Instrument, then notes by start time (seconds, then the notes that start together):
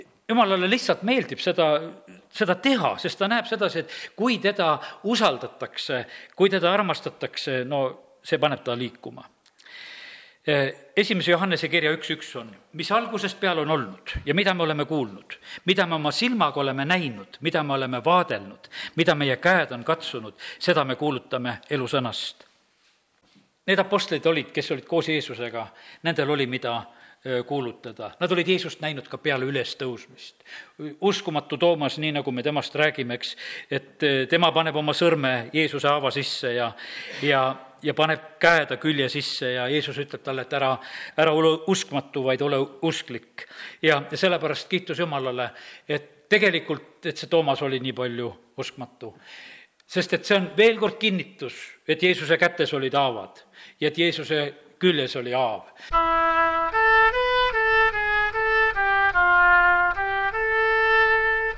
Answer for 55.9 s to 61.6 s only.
oboe
55.92 E4
56.72 A4
57.12 B4
57.52 A4
57.92 G#4
58.33 A4
58.75 G4
59.13 F4
59.95 G4
60.32 A4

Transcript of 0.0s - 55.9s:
jumalale lihtsalt meeldib seda, seda teha, sest ta näeb sedasi, et kui teda usaldatakse, kui teda armastatakse, no see paneb ta liikuma esimese Johannese kirja üks üks on, mis algusest peale on olnud ja mida me oleme kuulnud, mida me oma silmaga oleme näinud, mida me oleme vaadelnud, mida meie käed on katsunud, seda me kuulutame elusõnast. Need apostlid olid, kes olid koos Jeesusega, nendel oli, mida kuulutada. Nad olid Jeesust näinud ka peale ülestõusmist. uskumatu Toomas, nii nagu me temast räägime, eks, et tema paneb oma sõrme Jeesuse haava sisse ja, ja, ja paneb käe ta külje sisse ja Jeesus ütleb talle, et ära, ära ole uskmatu, vaid ole usklik. ja, sellepärast kiitus Jumalale, et tegelikult, et see Toomas oli nii palju uskmatu. sest et see on veel kord kinnitus, et Jeesuse kätes olid haavad ja et Jeesuse küljes oli haav